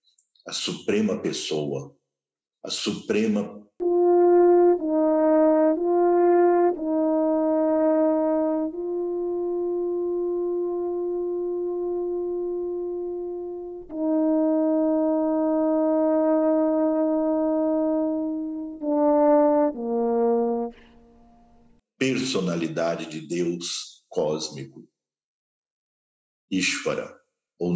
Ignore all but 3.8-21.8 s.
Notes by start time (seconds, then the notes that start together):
3.80 F4
4.78 D#4
5.76 F4
6.76 D#4
8.72 F4
13.89 D#4
18.80 D4
19.74 A#3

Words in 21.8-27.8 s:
personalidade de Deus cósmico. Ishvara, ou